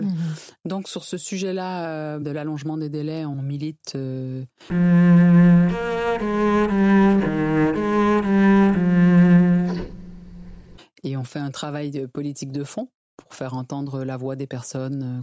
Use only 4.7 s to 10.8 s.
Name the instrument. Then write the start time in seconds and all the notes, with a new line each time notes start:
cello
4.70 F3
5.69 A#3
6.19 G#3
6.69 G3
7.25 D#3
7.74 G#3
8.23 G3
8.74 F3